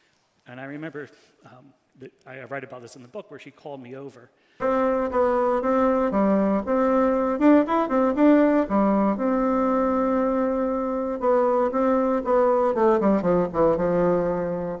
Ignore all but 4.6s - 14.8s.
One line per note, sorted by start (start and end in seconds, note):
4.60 5.10 C4
5.11 5.61 B3
5.61 6.11 C4
6.11 6.62 G3
6.66 7.39 C4
7.39 7.64 D4
7.66 7.88 E4
7.88 8.14 C4
8.15 8.66 D4
8.69 9.16 G3
9.16 11.20 C4
11.20 11.70 B3
11.71 12.22 C4
12.24 12.74 B3
12.74 13.00 A3
13.00 13.22 G3
13.22 13.47 F3
13.53 13.76 E3
13.76 14.78 F3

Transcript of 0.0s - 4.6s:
And I remember um, that I write about this in the book where she called me over